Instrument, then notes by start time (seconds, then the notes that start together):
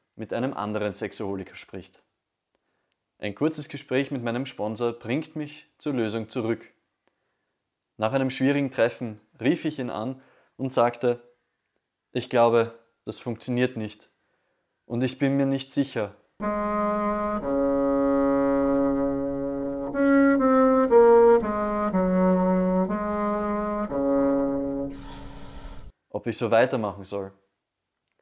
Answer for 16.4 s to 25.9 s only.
bassoon
16.40 G#3
17.40 C#3
19.92 C#4
20.38 C4
20.89 A#3
21.41 G#3
21.91 F#3
22.87 G#3
23.88 C#3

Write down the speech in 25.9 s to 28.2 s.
ob ich so weitermachen soll.